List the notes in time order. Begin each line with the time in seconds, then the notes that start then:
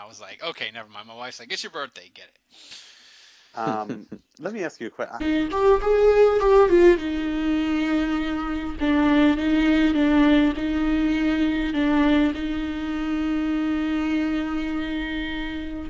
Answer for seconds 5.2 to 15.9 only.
5.20 D#4
5.51 G4
5.81 G#4
6.39 G4
6.69 F4
6.97 D#4
8.79 D4
9.37 D#4
9.94 D4
10.56 D#4
11.73 D4
12.34 D#4